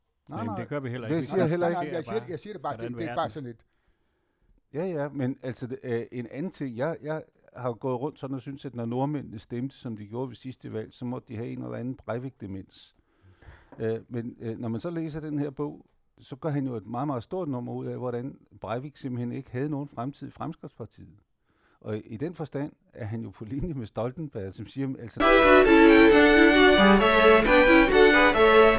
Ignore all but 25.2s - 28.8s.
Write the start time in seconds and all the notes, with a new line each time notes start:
25.20 E4 G4 B4 E5
25.42 D4 F#4
25.64 C#4 E4 A4 A5
25.88 G5
26.10 D4 F#5
26.34 E4
26.53 F#4 D5
26.77 G3 G#4
26.98 A3 A4 C#5 E5
27.44 B3 D4 B4 G5
27.67 C#4 E4
27.87 D4 F#4 A4 F#5
28.13 G#4 B4
28.33 A3 A4 C#5 E5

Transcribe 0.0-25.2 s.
Nej, nej, det gør vi heller ikke. Det siger heller ikke. Jeg, siger, jeg siger det bare, det, det er bare sådan et... Ja, ja, men altså det, øh, en anden ting, jeg, jeg har gået rundt sådan og synes, at når nordmændene stemte, som de gjorde ved sidste valg, så måtte de have en eller anden Breivik-demens. Øh, men øh, når man så læser den her bog, så gør han jo et meget, meget stort nummer ud af, hvordan Breivik simpelthen ikke havde nogen fremtid i Fremskridspartiet. Og i den forstand er han jo på linje med Stoltenberg, som siger, at altså,